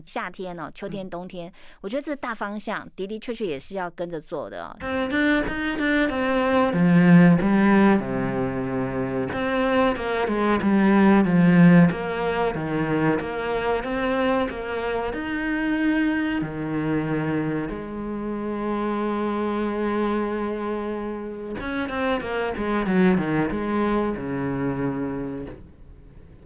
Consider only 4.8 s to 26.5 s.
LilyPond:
\new Staff \with { instrumentName = "cello" } { \time 4/4 \tempo 4 = 93 c'8 d'8 dis'8 d'8 c'4 f4 | g4 c2 c'4 | ais8 gis8 g4 f4 ais4 | dis4 ais4 c'4 ais4 |
dis'2 dis2 | gis1~ | gis2 cis'8 c'8 ais8 gis8 | fis8 dis8 gis4 cis2 | }